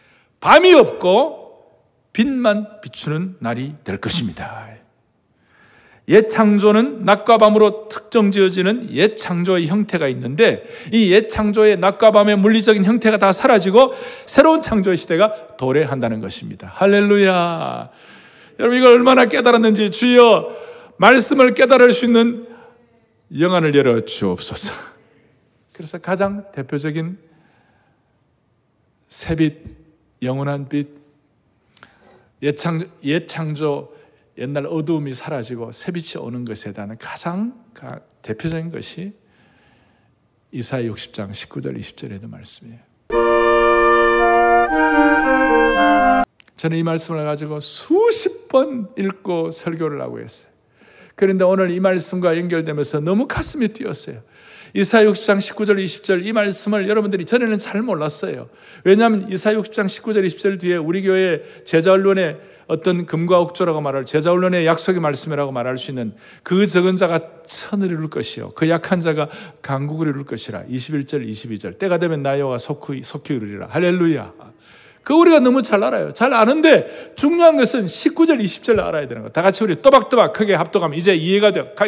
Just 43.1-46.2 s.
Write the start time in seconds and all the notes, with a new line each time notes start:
43.10 A#3 F4 D5
44.17 F5
44.66 D#4 A#4 G5
44.72 D#4
44.91 D4
45.22 C4 C5
45.47 A#3
45.74 G#3 D4 F5
45.99 C4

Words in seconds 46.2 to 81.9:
저는 이 말씀을 가지고 수십 번 읽고 설교를 하고 했어요. 그런데 오늘 이 말씀과 연결되면서 너무 가슴이 뛰었어요. 이사 60장 19절 20절 이 말씀을 여러분들이 전에는 잘 몰랐어요. 왜냐하면 이사 60장 19절 20절 뒤에 우리 교회 제자 언론의 어떤 금과 옥조라고 말할 제자언론의 약속의 말씀이라고 말할 수 있는 그 적은 자가 천을 이룰 것이요 그 약한 자가 강국을 이룰 것이라 21절 22절 때가 되면 나여와 속히 속히 이루리라 할렐루야 그 우리가 너무 잘 알아요. 잘 아는데 중요한 것은 19절, 20절 알아야 되는 거. 다 같이 우리 또박또박 크게 합독하면 이제 이해가 돼.